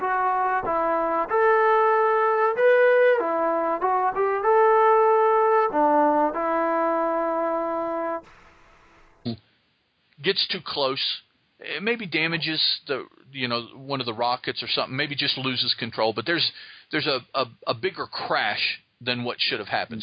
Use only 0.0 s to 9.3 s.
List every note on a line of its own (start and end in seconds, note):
0.00 0.63 F#4
0.65 1.28 E4
1.29 2.55 A4
2.56 3.19 B4
3.19 3.81 E4
3.81 4.13 F#4
4.15 4.43 G4
4.43 5.69 A4
5.72 6.34 D4
6.34 8.23 E4